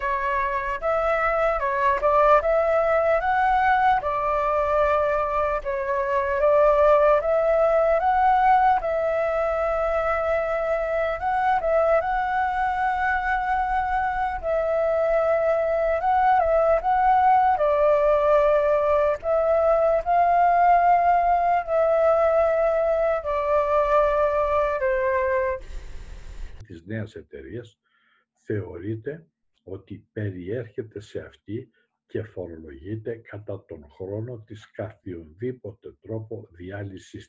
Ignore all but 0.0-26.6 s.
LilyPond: \new Staff \with { instrumentName = "flute" } { \time 4/4 \tempo 4 = 75 cis''4 e''4 cis''8 d''8 e''4 | fis''4 d''2 cis''4 | d''4 e''4 fis''4 e''4~ | e''2 fis''8 e''8 fis''4~ |
fis''2 e''2 | fis''8 e''8 fis''4 d''2 | e''4 f''2 e''4~ | e''4 d''2 c''4 | }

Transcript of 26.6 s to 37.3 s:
της νέας εταιρείας, θεωρείται ότι περιέρχεται σε αυτή και φορολογείται κατά τον χρόνο της καθιονδήποτε τρόπο διάλυσης